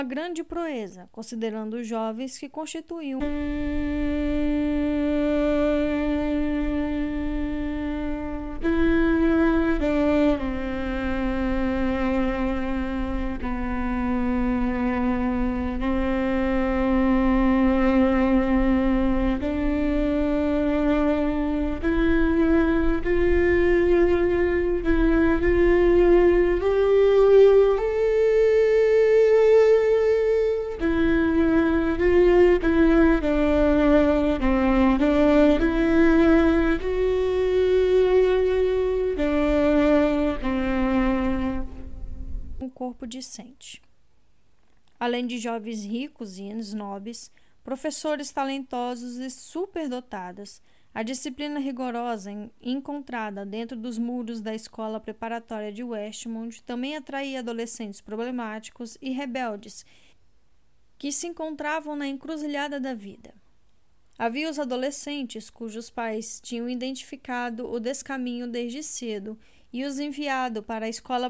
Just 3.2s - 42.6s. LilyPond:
\new Staff \with { instrumentName = "viola" } { \time 4/4 \tempo 4 = 50 d'1~ | d'8 e'4 d'8 c'2~ | c'8 b2 c'4.~ | c'4. d'2 e'8~ |
e'8 f'4. e'8 f'4 g'8~ | g'8 a'2~ a'8 e'4 | f'8 e'8 d'4 c'8 d'8 e'4 | fis'2 d'4 c'4 | }